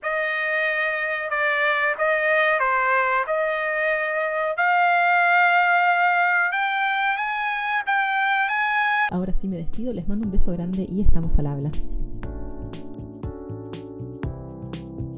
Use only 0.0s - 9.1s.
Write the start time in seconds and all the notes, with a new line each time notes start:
0.03 D#5
1.30 D5
1.97 D#5
2.59 C5
3.26 D#5
4.57 F5
6.52 G5
7.17 G#5
7.86 G5
8.48 G#5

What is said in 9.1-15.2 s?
ahora sí me despido, les mando un beso grande y estamos al habla.